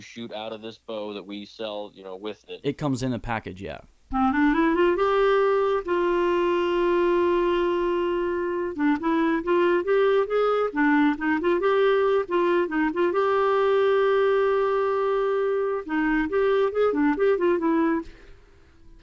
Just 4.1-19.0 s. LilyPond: \new Staff \with { instrumentName = "clarinet" } { \time 4/4 \tempo 4 = 138 c'8 d'8 e'8 f'8 g'2 | f'1~ | f'2~ f'8. d'8 e'8.~ | e'16 f'4 g'4 gis'4 d'8.~ |
d'16 dis'8 f'8 g'4. f'4 dis'16~ | dis'16 f'8 g'2.~ g'16~ | g'2. dis'4 | g'4 gis'8 d'8 g'8 f'8 e'4 | }